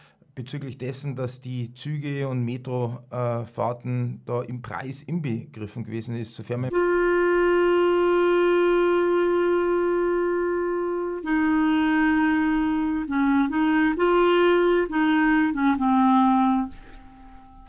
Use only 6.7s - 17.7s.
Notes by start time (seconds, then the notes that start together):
6.70 F4
11.23 D#4
13.07 C#4
13.49 D#4
13.96 F4
14.89 D#4
15.53 C#4
15.77 C4